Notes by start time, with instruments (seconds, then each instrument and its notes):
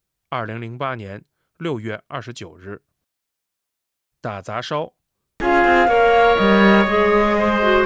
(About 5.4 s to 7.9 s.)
5.40 cello C#4, clarinet F4, oboe G#4, flute F5
5.64 cello C4
5.87 cello A#3, clarinet A#4, oboe C#5
6.36 cello G3, flute D#5
6.85 cello G#3, clarinet G#4
7.39 oboe C5
7.61 clarinet F#4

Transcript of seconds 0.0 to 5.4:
二零零八年六月二十九日，打砸烧。